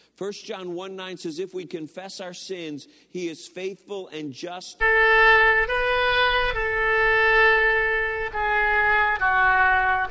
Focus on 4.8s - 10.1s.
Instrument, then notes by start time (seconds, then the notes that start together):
oboe
4.80 A4
5.67 B4
6.54 A4
8.33 G#4
9.19 F#4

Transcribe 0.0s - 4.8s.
1 John 1 9 says, If we confess our sins, he is faithful and just